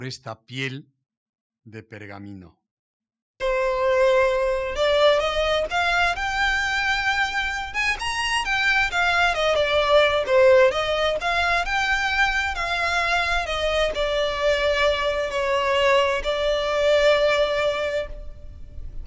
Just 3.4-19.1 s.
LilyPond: \new Staff \with { instrumentName = "violin" } { \time 4/4 \tempo 4 = 131 c''2. d''4 | dis''4 f''4 g''2~ | g''4. gis''8 ais''4 g''4 | f''4 dis''8 d''4. c''4 |
dis''4 f''4 g''2 | f''2 dis''4 d''4~ | d''2 cis''2 | d''1 | }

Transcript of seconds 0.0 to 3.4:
esta piel de pergamino.